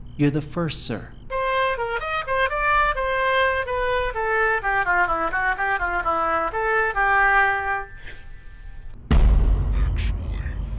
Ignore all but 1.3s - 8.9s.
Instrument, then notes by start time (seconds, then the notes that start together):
oboe
1.30 C5
1.77 A#4
2.00 D#5
2.26 C5
2.49 D5
2.95 C5
3.66 B4
4.14 A4
4.62 G4
4.85 F4
5.07 E4
5.31 F#4
5.57 G4
5.79 F4
6.04 E4
6.52 A4
6.94 G4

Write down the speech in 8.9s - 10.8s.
Actually,